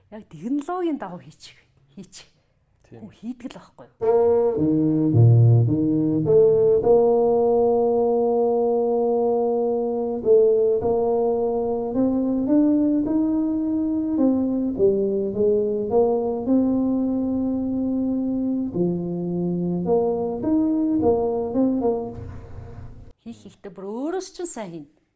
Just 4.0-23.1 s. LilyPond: \new Staff \with { instrumentName = "tuba" } { \time 4/4 \tempo 4 = 106 ais4 dis4 ais,4 dis4 | a4 ais2.~ | ais2. a4 | ais2 c'4 d'4 |
dis'2 c'4 g4 | gis4 ais4 c'2~ | c'2 f2 | ais4 dis'4 ais4 c'8 ais8 | }